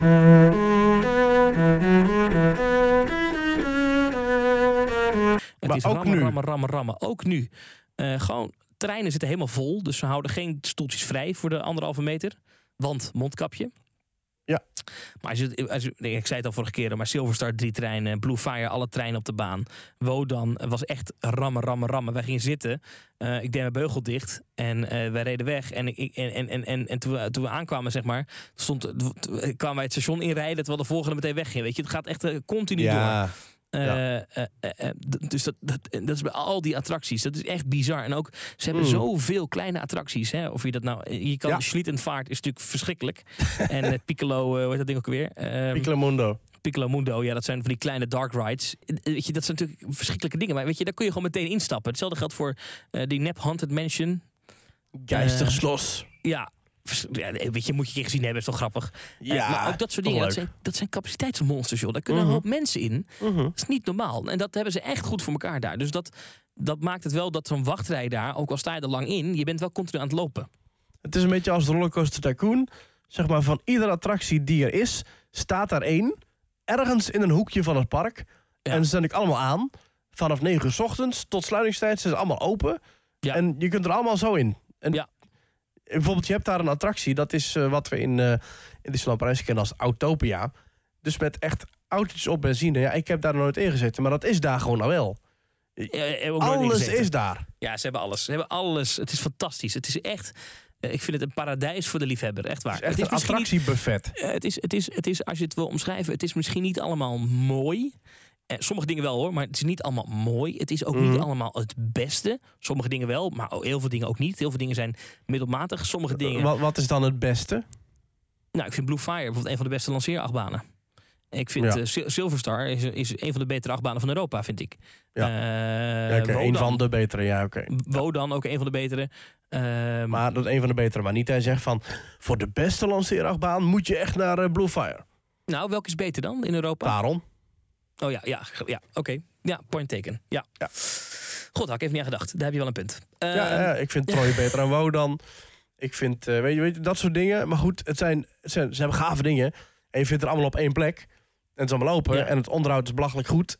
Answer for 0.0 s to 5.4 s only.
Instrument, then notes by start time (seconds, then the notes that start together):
cello
0.00 E3
0.52 G#3
1.03 B3
1.55 E3
1.80 F#3
2.05 G#3
2.32 E3
2.56 B3
3.08 E4
3.33 D#4
3.62 C#4
4.12 B3
4.87 A#3
5.13 G#3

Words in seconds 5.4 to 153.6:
Het Maar is ook rammen, nu. rammen, rammen, rammen. Ook nu. Eh, gewoon, treinen zitten helemaal vol, dus ze houden geen stoeltjes vrij voor de anderhalve meter. Want mondkapje. Maar als je, als je- ik zei het al vorige keer, maar Silverstar drie treinen, Blue Fire alle treinen op de baan. Wodan was echt rammen, rammen, rammen. Wij gingen zitten, eh, ik deed mijn beugel dicht en eh, wij reden weg. En, ik, en, en, en, en, en toen, we, toen we aankwamen, zeg maar, stond, kwamen wij het station inrijden terwijl de volgende meteen wegging. Weet je, het gaat echt eh, continu door. Ja. Eh, Ja. eh, eh, eh, dus dat, dat, dat is bij al die attracties. Dat is echt bizar. En ook, ze hebben Mm. zoveel kleine attracties. Hè? Of je dat nou... Je kan Ja. Schlittenvaart is natuurlijk verschrikkelijk. en eh, Piccolo, hoe heet dat ding ook weer? Ehm, Piccolo Mundo. Piccolo Mundo, ja, dat zijn van die kleine dark rides. Weet je, dat zijn natuurlijk verschrikkelijke dingen. Maar weet je, daar kun je gewoon meteen instappen. Hetzelfde geldt voor die Nep Haunted Mansion. Geistig Eh, Slos. Ja, ja, weet je, moet je een keer gezien hebben, is toch grappig. Eh, Ja, maar ook dat soort dingen, dat zijn, dat zijn capaciteitsmonsters, joh. Daar kunnen een Mhm. hoop mensen in. Mhm. Dat is niet normaal. En dat hebben ze echt goed voor elkaar daar. Dus dat, dat maakt het wel dat zo'n wachtrij daar, ook al sta je er lang in, je bent wel continu aan het lopen. Het is een beetje als de Rollercoaster Tycoon. Zeg maar, van iedere attractie die er is, staat daar één. Ergens in een hoekje van het park. Ja. En ze zijn ik allemaal aan. Vanaf 9 uur 's ochtends tot sluitingstijd zijn ze allemaal open. Ja. En je kunt er allemaal zo in. En Ja. Bijvoorbeeld, je hebt daar een attractie. Dat is eh, wat we in, eh in Disneyland Parijs kennen als Autopia. Dus met echt autootjes op benzine. Ja, ik heb daar nooit in gezeten. Maar dat is daar gewoon al wel. Ja, Alles is daar. Ja, ze hebben alles. Ze hebben alles. Het is fantastisch. Het is echt. eh, Ik vind het een paradijs voor de liefhebber. Echt waar. Het is echt een attractiebuffet. Het, is, het, is, het is, als je het wil omschrijven, het is misschien niet allemaal mooi. Eh, sommige dingen wel hoor, maar het is niet allemaal mooi. Het is ook Mhm. niet allemaal het beste. Sommige dingen wel, maar heel veel dingen ook niet. Heel veel dingen zijn middelmatig. Sommige dingen. Wat, wat is dan het beste? Nou, ik vind Blue Fire bijvoorbeeld een van de beste lanceerachtbanen. Ik vind Ja. eh, Sil- Silverstar is, is een van de betere achtbanen van Europa, vind ik. Ja. Eh, Ja, oké, een van de betere, ja, oké. Wodan ook een van de betere. Eh, Maar dat is een van de betere. Maar niet hij zegt van... voor de beste lanceerachtbaan moet je echt naar eh, Blue Fire. nou, welke is beter dan in Europa? Daarom. Oh ja, ja, ja oké. Ja, point taken. Ja. Ja. God, had ik even niet aan gedacht. Daar heb je wel een punt. Ja, eh, ik vind Troy beter dan Wodan. Ik vind, eh, weet, je, weet je, dat soort dingen. Maar goed, het zijn, het zijn, ze hebben gave dingen. En je vindt er allemaal op één plek. En het is allemaal open. Ja. En het onderhoud is belachelijk goed.